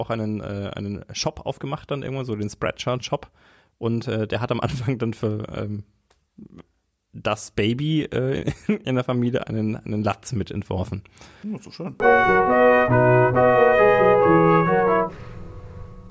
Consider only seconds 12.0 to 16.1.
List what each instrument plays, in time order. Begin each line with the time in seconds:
12.00 tuba A#3, trombone F#4, horn C#5, trumpet F#5
12.26 tuba F#3, horn A#4
12.45 tuba B3, horn B4, trumpet D#5
12.88 tuba B2, trombone D#4, horn F#4, trumpet B4
13.33 tuba B3, trombone F#4, horn B4, trumpet D#5
13.55 tuba A#3
13.77 tuba G#3, trombone G#4
13.98 tuba F#3
14.20 tuba E3, trumpet C#5
14.65 tuba F#3, trombone F#4, horn A#4
14.87 trombone E4